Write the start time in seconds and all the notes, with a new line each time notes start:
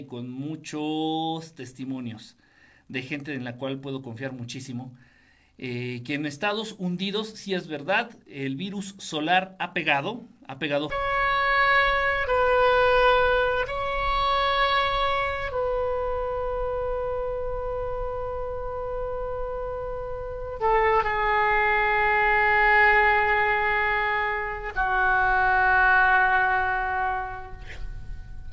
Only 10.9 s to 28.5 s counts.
10.90 C#5
12.27 B4
13.67 C#5
15.51 B4
20.60 A4
21.03 G#4
24.75 F#4